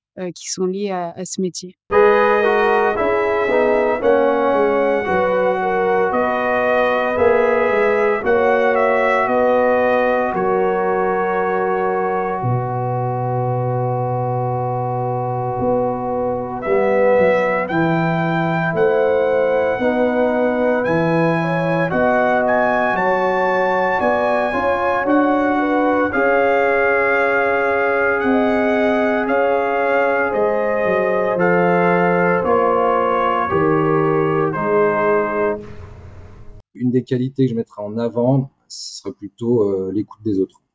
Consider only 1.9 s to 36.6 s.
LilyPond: <<
  \new Staff \with { instrumentName = "trumpet" } { \time 4/4 \tempo 4 = 57 dis''4 e''4 fis''2 | dis''4 e''4 fis''8 e''8 dis''4 | cis''2 dis''2~ | dis''2 e''4 g''4 |
fis''2 gis''4 fis''8 gis''8 | a''4 gis''4 fis''4 f''4~ | f''4 fis''4 f''4 dis''4 | f''4 cis''2 c''4 | }
  \new Staff \with { instrumentName = "horn" } { \time 4/4 b'8 ais'8 gis'4 cis''4 b'8 ais'8 | b'2 cis''4 b'4 | ais'2 b'2~ | b'1 |
c''4 b'4. cis''8 dis''4 | cis''4 d''8 cis''4 b'8 cis''4~ | cis''4 dis''4 cis''4 c''4~ | c''2 ais'4 gis'4 | }
  \new Staff \with { instrumentName = "trombone" } { \time 4/4 gis'8 fis'8 e'8 dis'8 cis'4 fis'4~ | fis'4 gis'4 fis'2~ | fis'1~ | fis'2 b4 e'4~ |
e'4 dis'4 e'4 fis'4~ | fis'4. f'8 fis'4 gis'4~ | gis'1 | a'4 f'4 g'4 dis'4 | }
  \new Staff \with { instrumentName = "tuba" } { \time 4/4 gis4 cis'8 b8 ais8 gis8 fis4 | b4 ais8 gis8 ais4 b4 | fis2 b,2~ | b,4 b4 g8 fis8 e4 |
a4 b4 e4 b4 | fis4 b8 cis'8 d'4 cis'4~ | cis'4 c'4 cis'4 gis8 fis8 | f4 ais4 dis4 gis4 | }
>>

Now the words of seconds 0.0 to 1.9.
euh, qui sont liées à, ce métier?